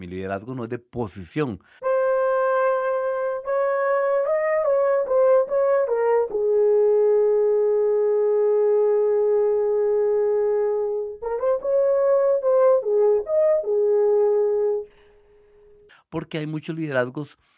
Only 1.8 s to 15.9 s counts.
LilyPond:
\new Staff \with { instrumentName = "horn" } { \time 4/4 \tempo 4 = 147 c''1 | cis''2 dis''4 cis''4 | c''4 cis''4 ais'4 gis'4~ | gis'1~ |
gis'1~ | gis'2. ais'8 c''8 | cis''2 c''4 gis'4 | dis''4 gis'2. | }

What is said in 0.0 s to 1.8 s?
Mi liderazgo no es de posición,